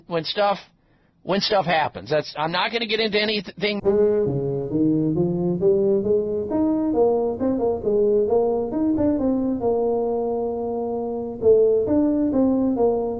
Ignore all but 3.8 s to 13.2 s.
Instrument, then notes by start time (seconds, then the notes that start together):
tuba
3.84 G#3
4.25 C#3
4.70 D#3
5.15 F3
5.60 G3
6.03 G#3
6.50 D#4
6.93 A#3
7.40 C4
7.58 A#3
7.84 G#3
8.27 A#3
8.71 D#4
8.97 D4
9.19 C4
9.60 A#3
11.41 A3
11.86 D4
12.32 C4
12.76 A#3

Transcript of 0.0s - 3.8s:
when stuff, when stuff happens. That's, I'm not going to get into anything